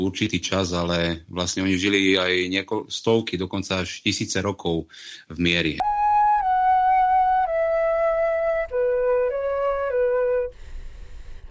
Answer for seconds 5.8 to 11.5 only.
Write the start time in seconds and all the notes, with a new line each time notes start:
5.80 G#5
6.41 F#5
7.46 E5
8.70 B4
9.30 C#5
9.90 B4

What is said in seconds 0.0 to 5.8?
určitý čas, ale vlastne oni žili aj nieko, stovky, dokonca až tisíce rokov v miery.